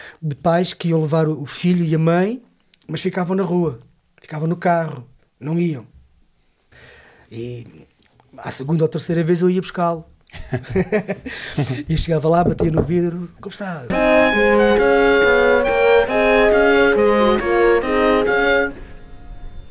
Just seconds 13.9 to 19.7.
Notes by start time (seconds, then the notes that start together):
13.90 C4 D#4 D#5 G#5
14.32 G#3 G#4 C5
14.58 F#5
14.77 C#4 C#5 F5
15.23 B3
15.63 A#3 A#4 G5
16.07 C4 G#4 D#5 G#5
16.51 C#4 F5
16.74 C#5
16.95 G#3 C5 D#5
17.19 F#4
17.39 A#3 F4 A#4 C#5
17.81 C4 D#4 G#4 D#5
18.26 C#4 F5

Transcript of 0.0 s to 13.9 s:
de pais que iam levar o filho e a mãe, mas ficavam na rua, ficavam no carro, não iam. E à segunda ou terceira vez eu ia buscá-lo. e chegava lá, batia no vidro, como está?